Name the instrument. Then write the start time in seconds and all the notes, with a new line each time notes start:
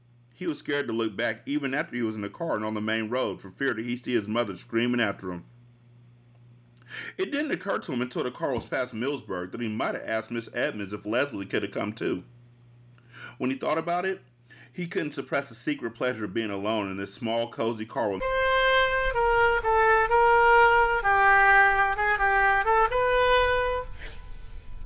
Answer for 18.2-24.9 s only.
oboe
18.20 C5
19.14 A#4
19.63 A4
20.09 A#4
21.02 G4
21.96 G#4
22.18 G4
22.64 A4
22.90 B4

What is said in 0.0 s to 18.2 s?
He was scared to look back even after he was in the car and on the main road for fear that he'd see his mother screaming after him. It didn't occur to him until the car was past Millsburg that he might have asked Miss Edmonds if Leslie could have come too. When he thought about it, he couldn't suppress a secret pleasure of being alone in this small, cozy car with